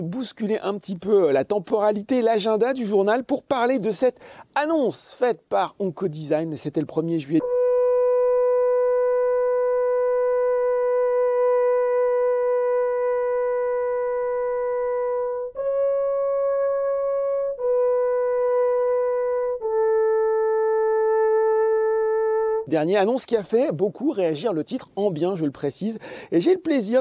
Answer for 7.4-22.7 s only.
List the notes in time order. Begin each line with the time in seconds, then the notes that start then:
7.40 B4
15.55 C#5
17.57 B4
19.61 A4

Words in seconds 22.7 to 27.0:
dernier, annonce qui a fait beaucoup réagir le titre en bien, je le précise. Et j'ai le plaisir